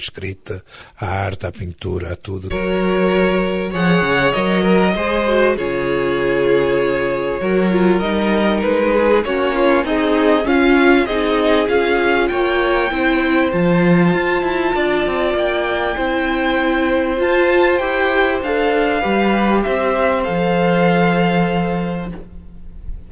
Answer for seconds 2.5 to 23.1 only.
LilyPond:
<<
  \new Staff \with { instrumentName = "violin" } { \time 4/4 \tempo 4 = 98 cis''2 fis''4 dis''4~ | dis''4 cis''2.~ | cis''4 dis''4 b'4 cis''4 | dis''4 f''4 dis''4 f''4 |
g''2 a''2~ | a''4 g''2. | a''4 g''4 f''2 | e''4 f''2. | }
  \new Staff \with { instrumentName = "violin" } { \time 4/4 ais'2 cis''4. ais'8 | c''4 gis'2. | ais'2~ ais'8 gis'8 fis'8 f'8 | dis'4 cis'4 gis'2 |
cis''4 c''2. | d''2 c''2~ | c''2. b'4 | c''1 | }
  \new Staff \with { instrumentName = "viola" } { \time 4/4 fis'2 gis'4 ais'4 | gis'8 fis'8 f'2. | fis'8 f'8 dis'2 cis'4 | gis'4 f'4 dis'4 f'4~ |
f'4 e'4 f'2~ | f'2 e'2 | f'4 g'4 a'4 g'4~ | g'4 a'2. | }
  \new Staff \with { instrumentName = "cello" } { \time 4/4 fis2 f8 cis8 fis4 | gis4 cis2. | fis4 g4 gis4 ais4 | c'4 cis'4 c'4 cis'4 |
ais4 c'4 f4 f'8 e'8 | d'8 c'8 ais4 c'2 | f'4 e'4 d'4 g4 | c'4 f2. | }
>>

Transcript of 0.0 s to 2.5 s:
escrita, à arte, à pintura, a tudo.